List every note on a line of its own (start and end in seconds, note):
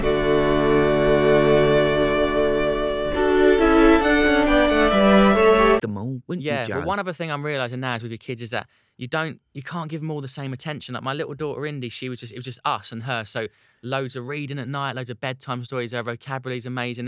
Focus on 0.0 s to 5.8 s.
0.00 3.11 D3
0.00 3.13 A3
0.00 3.13 F#4
0.00 3.58 D5
3.14 3.58 D4
3.14 3.59 F#4
3.14 4.47 A4
3.58 3.99 C#4
3.58 4.02 E4
3.58 4.01 E5
3.99 4.22 D4
3.99 4.91 D4
3.99 4.45 F#5
4.26 4.47 C#4
4.45 4.69 B3
4.45 5.35 D5
4.45 4.67 G5
4.68 4.91 A3
4.68 4.89 F#5
4.89 5.36 G3
4.89 5.34 B4
4.89 5.78 E5
5.34 5.80 A3
5.34 5.56 A4
5.34 5.80 C#5
5.58 5.80 G4